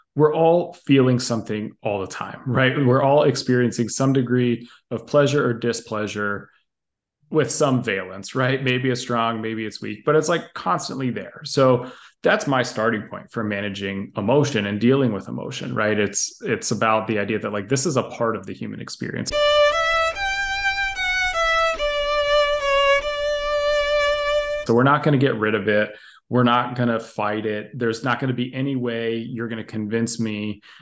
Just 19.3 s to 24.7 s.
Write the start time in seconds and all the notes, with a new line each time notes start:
19.31 D5
19.72 E5
20.15 G5
20.95 F#5
21.33 E5
21.78 D5
22.60 C#5
23.01 D5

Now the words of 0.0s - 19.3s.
we're all feeling something all the time, right? We're all experiencing some degree of pleasure or displeasure with some valence, right? Maybe it's strong, maybe it's weak, but it's like constantly there. So that's my starting point for managing emotion and dealing with emotion right? It's it's about the idea that like this is a part of the human experience.